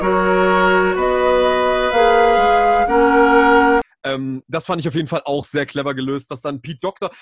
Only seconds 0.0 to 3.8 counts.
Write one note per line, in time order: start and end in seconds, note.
0.00 0.95 F#3
0.00 1.91 F#4
0.00 0.95 A#4
0.00 0.95 C#5
0.95 1.91 B3
0.95 2.86 B4
0.95 1.91 D#5
1.91 2.37 A#3
1.91 2.87 G#4
1.91 2.86 F5
2.37 2.84 G#3
2.86 3.82 A#3
2.86 3.82 C#4
2.86 3.82 A#4
2.86 3.82 F#5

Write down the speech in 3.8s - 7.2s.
Ähm, das fand ich auf jeden Fall auch sehr clever gelöst, dass dann Pete Doctor,